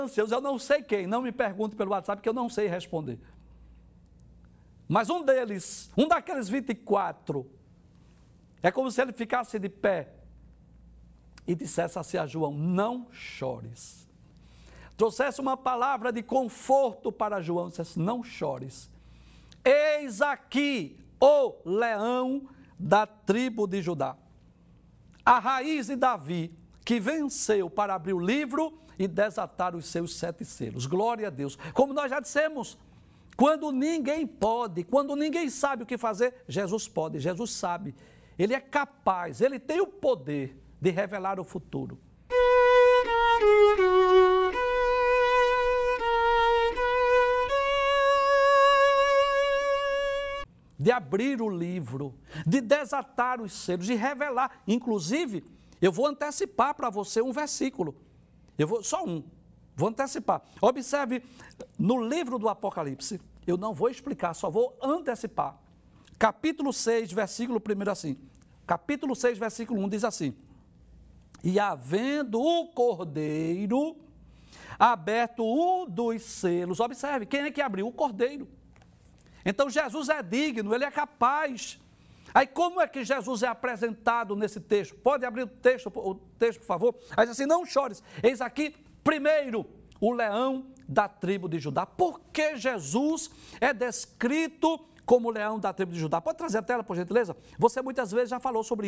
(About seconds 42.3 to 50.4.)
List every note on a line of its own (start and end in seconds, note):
42.30 43.04 B4
43.05 43.40 A#4
43.40 43.77 G#4
43.77 44.52 F#4
44.53 45.98 B4
45.98 46.72 A#4
46.75 47.48 B4
47.48 50.44 C#5